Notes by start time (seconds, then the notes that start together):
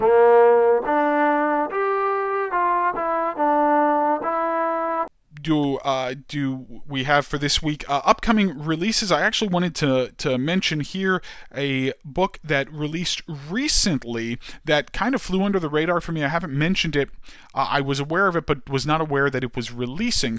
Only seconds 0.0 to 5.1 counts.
0.00 A#3
0.85 D4
1.71 G4
2.51 F4
2.95 E4
3.36 D4
4.23 E4